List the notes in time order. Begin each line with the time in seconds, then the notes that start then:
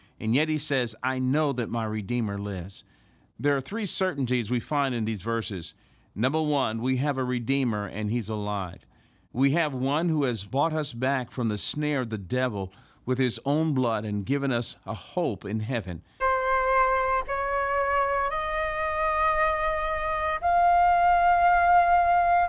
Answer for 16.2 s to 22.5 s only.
16.20 C5
17.27 C#5
18.30 D#5
20.41 F5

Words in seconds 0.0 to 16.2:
and yet he says, I know that my Redeemer lives. There are three certainties we find in these verses. Number one, we have a Redeemer and he's alive. We have one who has bought us back from the snare of the devil with his own blood and given us a hope in heaven.